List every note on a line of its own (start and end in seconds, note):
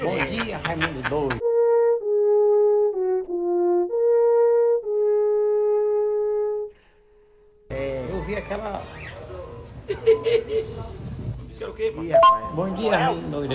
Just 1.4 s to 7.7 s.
1.40 2.00 A#4
2.00 2.93 G#4
2.93 3.24 F#4
3.28 3.89 F4
3.89 4.82 A#4
4.82 6.70 G#4